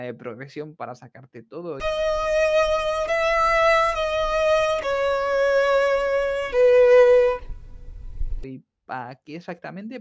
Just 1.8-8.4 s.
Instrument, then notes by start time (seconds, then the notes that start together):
violin
1.80 D#5
3.08 E5
3.94 D#5
4.82 C#5
6.52 B4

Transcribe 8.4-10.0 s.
¿Y para qué exactamente?